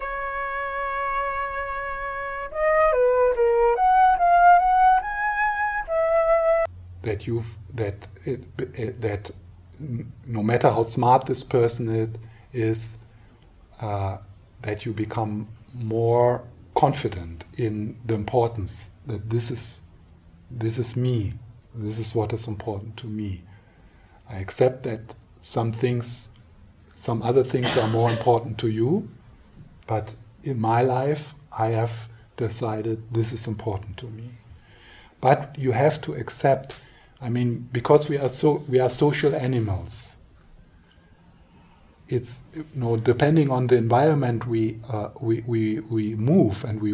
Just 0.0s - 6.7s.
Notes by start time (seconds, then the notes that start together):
0.00 C#5
2.51 D#5
2.92 B4
3.35 A#4
3.75 F#5
4.18 F5
4.58 F#5
5.01 G#5
5.87 E5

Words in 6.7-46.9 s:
that you that it, it that no matter how smart this person it is uh, that you become more confident in the importance that this is this is me this is what is important to me. I accept that some things some other things are more important to you but in my life i have decided this is important to me. But you have to accept i mean because we are so we are social animals it's you know depending on the environment we uh, we, we we move and we